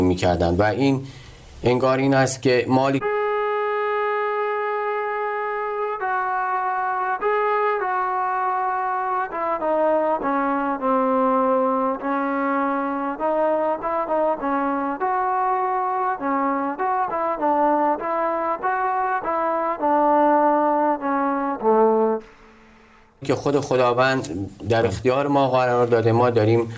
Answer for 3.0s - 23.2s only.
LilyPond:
\new Staff \with { instrumentName = "trombone" } { \time 4/4 \tempo 4 = 100 gis'1~ | gis'4 fis'2 gis'4 | fis'2~ fis'8 e'8 dis'4 | cis'4 c'2 cis'4~ |
cis'4 dis'4 e'8 dis'8 cis'4 | fis'2 cis'4 fis'8 e'8 | d'4 e'4 fis'4 e'4 | d'2 cis'4 a4 | }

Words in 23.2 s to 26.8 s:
که خود خداوند در اختیار ما قرار داده ما داریم